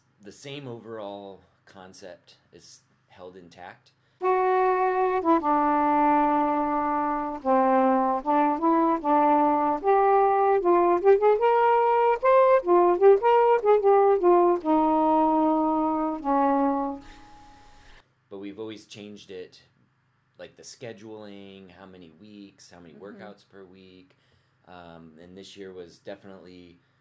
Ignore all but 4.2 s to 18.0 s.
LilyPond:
\new Staff \with { instrumentName = "saxophone" } { \time 4/4 \tempo 4 = 150 fis'2~ fis'8 e'8 d'4~ | d'1 | c'2 d'4 e'4 | d'2 g'2 |
f'4 g'8 gis'8 ais'2 | c''4 f'4 g'8 ais'4 gis'8 | g'4 f'4 dis'2~ | dis'2 cis'2 | }